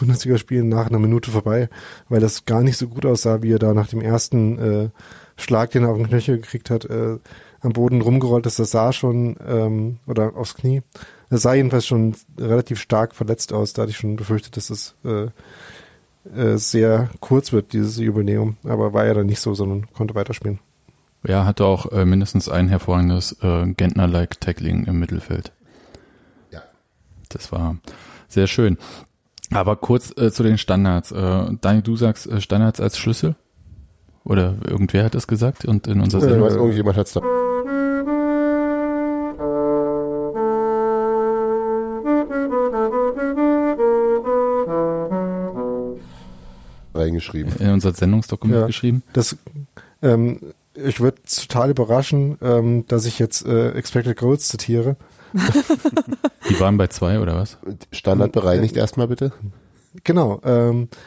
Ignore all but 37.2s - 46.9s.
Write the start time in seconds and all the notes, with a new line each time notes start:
37.20 B3
37.63 C#4
38.04 D4
39.37 D3
40.33 A3
42.02 D4
42.29 C#4
42.48 B3
42.71 A3
42.89 B3
43.15 C#4
43.34 D4
43.77 A#3
44.23 B3
44.65 E3
45.08 F#3
45.51 B2